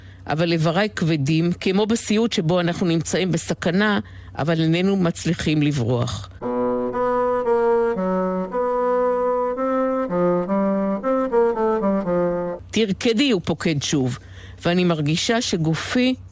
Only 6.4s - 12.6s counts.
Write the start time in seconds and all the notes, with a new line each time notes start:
6.41 B2
6.91 B3
7.44 A#3
7.95 F#3
8.50 B3
9.55 C4
10.08 F3
10.47 G3
11.02 C4
11.30 A#3
11.53 A3
11.80 G3
12.03 F3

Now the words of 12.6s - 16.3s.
תרקדי, הוא פוקד שוב, ואני מרגישה שגופי